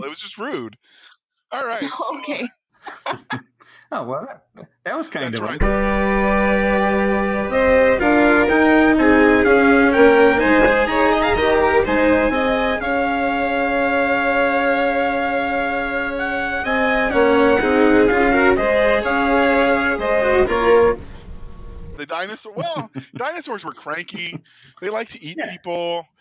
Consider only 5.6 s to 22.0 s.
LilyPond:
<<
  \new Staff \with { instrumentName = "trumpet" } { \time 4/4 \tempo 4 = 125 d''1 | dis''4 f''4 g''4 gis''4 | f''4 g''4 gis''4 ais''4~ | ais''4 gis''2 f''4~ |
f''1~ | f''2 fis''4 gis''4 | fis''2 f''4 dis''4 | f''2 dis''4 cis''4 | }
  \new Staff \with { instrumentName = "violin" } { \time 4/4 b'1 | c''4 ais'2 gis'4~ | gis'4 ais'4 c''4 cis''8 dis''16 f''16 | dis''8 ais'8 c''4 dis''4 cis''4~ |
cis''1~ | cis''2. dis''4 | cis''4 gis'4. ais'8 c''4 | cis''2 c''4 ais'4 | }
  \new Staff \with { instrumentName = "cello" } { \time 4/4 g'1~ | g'4 f'4 dis'2 | cis'2 dis'8 gis'4. | g'4 dis'4 gis'2~ |
gis'1~ | gis'1 | cis'4 dis'4 f'8 fis'8 gis'4~ | gis'2~ gis'8 fis'8 f'4 | }
  \new Staff \with { instrumentName = "bassoon" } { \time 4/4 g1 | c'4 d'4 dis'4 c'4 | cis'4 ais4 gis4 dis'4 | dis4 gis4 c'4 cis'4~ |
cis'1~ | cis'2. c'4 | ais4 c'4 cis'4 gis4 | cis'2 gis4 ais4 | }
>>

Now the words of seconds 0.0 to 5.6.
It was just rude. All right. so- okay Oh well, that, that was kind That's of right.